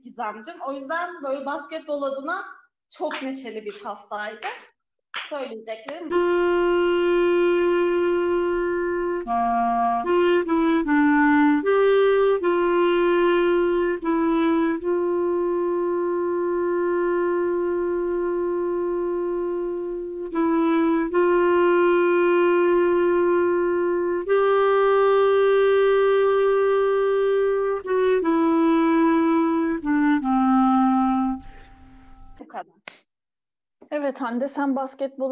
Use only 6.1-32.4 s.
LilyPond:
\new Staff \with { instrumentName = "clarinet" } { \time 4/4 \tempo 4 = 76 f'1 | ais4 f'8 e'8 d'4 g'4 | f'2 e'4 f'4~ | f'1~ |
f'2 e'4 f'4~ | f'2. g'4~ | g'2.~ g'8 fis'8 | e'2 d'8 c'4. | }